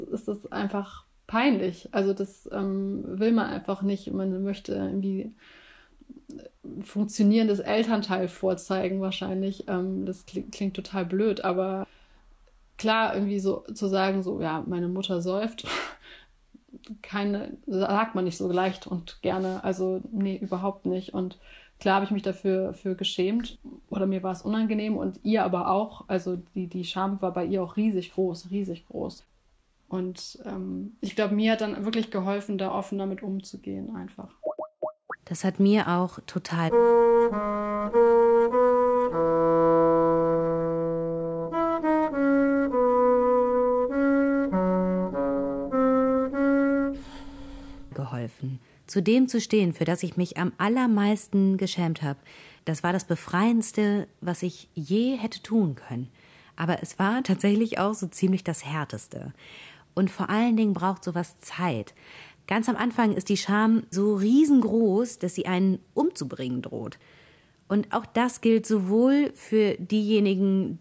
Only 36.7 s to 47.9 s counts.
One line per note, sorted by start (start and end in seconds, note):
36.70 37.30 A#3
37.30 37.90 G#3
37.92 38.49 A#3
38.49 39.09 B3
39.11 41.50 E3
41.50 41.80 E4
41.82 42.11 D#4
42.11 42.69 C#4
42.69 43.88 B3
43.88 44.48 C#4
44.51 45.10 F#3
45.10 45.69 C#3
45.69 46.29 C4
46.31 46.91 C#4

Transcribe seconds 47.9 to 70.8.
geholfen zu dem zu stehen, für das ich mich am allermeisten geschämt habe, das war das Befreiendste, was ich je hätte tun können. Aber es war tatsächlich auch so ziemlich das Härteste. Und vor allen Dingen braucht sowas Zeit. Ganz am Anfang ist die Scham so riesengroß, dass sie einen umzubringen droht. Und auch das gilt sowohl für diejenigen,